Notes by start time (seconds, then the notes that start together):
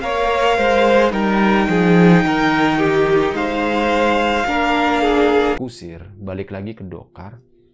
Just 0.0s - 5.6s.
0.00 A#3 A#4 C#5 F5
0.57 G#3 C5
1.09 G3 D#4 A#4 G5
1.68 F3 G#4
2.24 D#3 A#4
2.78 G4
3.32 G#3 C5 F5
4.46 A#3 D4 A#4
5.01 G#4